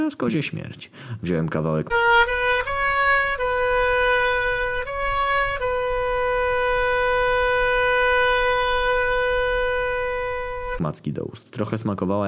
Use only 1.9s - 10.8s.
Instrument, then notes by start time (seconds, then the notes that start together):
oboe
1.90 A#4
2.26 B4
2.65 C#5
3.38 B4
4.85 C#5
5.60 B4